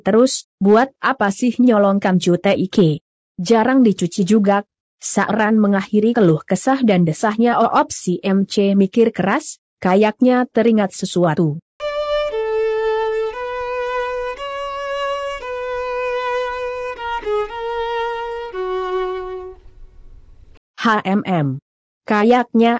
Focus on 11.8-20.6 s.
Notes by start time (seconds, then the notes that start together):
11.80 D5
12.31 A4
13.32 B4
14.37 C#5
15.40 B4
16.96 A#4
17.24 G#4
17.48 A#4
18.51 F#4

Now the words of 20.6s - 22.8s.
HMM. Kayaknya